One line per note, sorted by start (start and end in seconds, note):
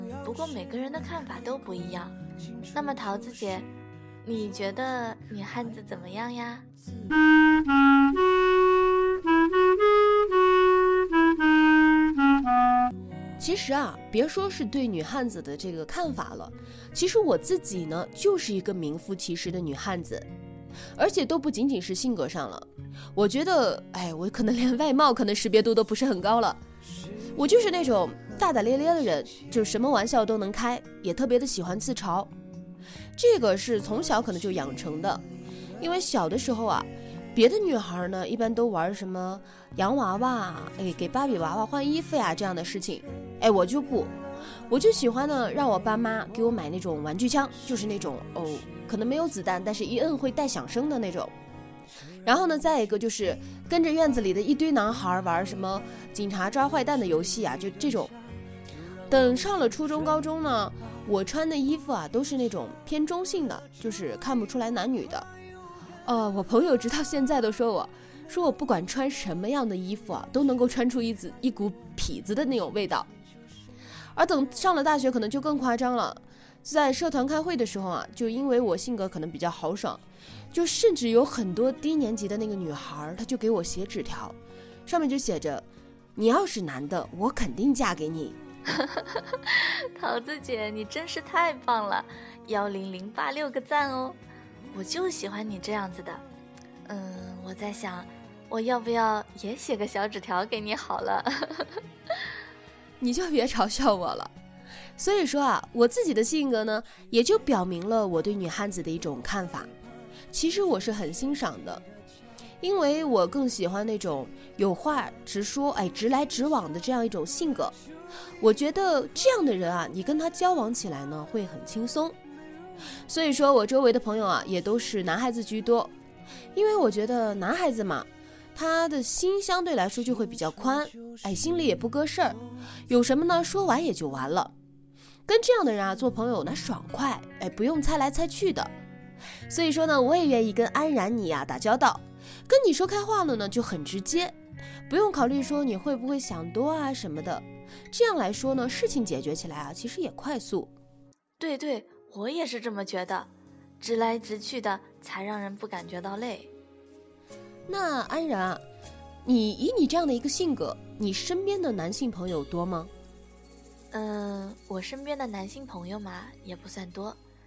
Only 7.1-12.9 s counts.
7.10 7.62 D#4
7.65 8.12 C#4
8.12 9.19 F#4
9.24 9.49 E4
9.49 9.76 F#4
9.76 10.28 G#4
10.28 11.07 F#4
11.09 11.36 E4
11.36 12.13 D#4
12.13 12.40 C#4
12.42 12.91 B3